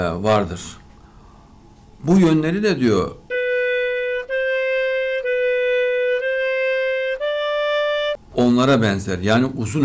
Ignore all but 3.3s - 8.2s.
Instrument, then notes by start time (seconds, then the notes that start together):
clarinet
3.30 B4
4.29 C5
5.24 B4
6.20 C5
7.19 D5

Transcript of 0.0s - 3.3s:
vardır. Bu yönleri de diyor